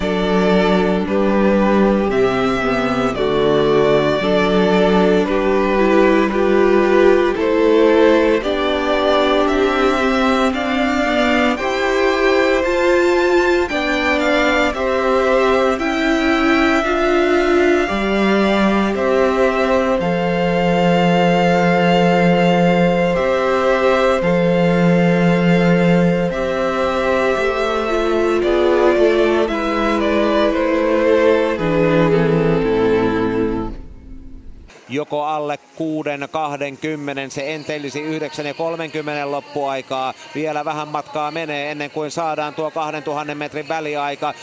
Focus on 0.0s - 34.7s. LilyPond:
<<
  \new Staff \with { instrumentName = "violin" } { \time 4/4 \tempo 4 = 57 d''4 b'4 e''4 d''4~ | d''4 b'4 g'4 c''4 | d''4 e''4 f''4 g''4 | a''4 g''8 f''8 e''4 g''4 |
f''2 e''4 f''4~ | f''2 e''4 f''4~ | f''4 e''2 d''4 | e''8 d''8 c''4 b'8 a'4. | }
  \new Staff \with { instrumentName = "violin" } { \time 4/4 a'4 g'2 fis'4 | a'4 g'4 b'4 a'4 | g'2 d''4 c''4~ | c''4 d''4 c''4 e''4~ |
e''4 d''4 c''2~ | c''1~ | c''2. gis'8 a'8 | b'4. a'8 gis'4 e'4 | }
  \new Staff \with { instrumentName = "viola" } { \time 4/4 d'2 c'8 b8 a4 | d'4. e'8 f'4 e'4 | d'4. c'4 b8 g'4 | f'4 d'4 g'4 e'4 |
f'4 g'2 a'4~ | a'2 g'4 a'4~ | a'4 g'4. f'4. | e'2 d'8 c'4. | }
  \new Staff \with { instrumentName = "cello" } { \time 4/4 fis4 g4 c4 d4 | fis4 g2 a4 | b4 c'4 d'4 e'4 | f'4 b4 c'4 cis'4 |
d'4 g4 c'4 f4~ | f2 c'4 f4~ | f4 c'4 a4 b8 a8 | gis4 a4 e4 a,4 | }
>>